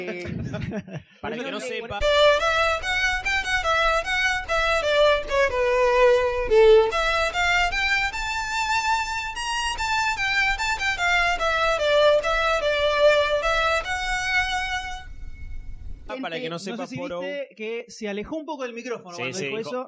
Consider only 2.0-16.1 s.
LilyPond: \new Staff \with { instrumentName = "violin" } { \time 4/4 \tempo 4 = 147 d''4 e''4 fis''4 g''8 fis''8 | e''4 fis''4 e''4 d''4 | cis''8 b'2~ b'8 a'4 | e''4 f''4 g''4 a''4~ |
a''2 ais''4 a''4 | g''4 a''8 g''8 f''4 e''4 | d''4 e''4 d''2 | e''4 fis''2. | }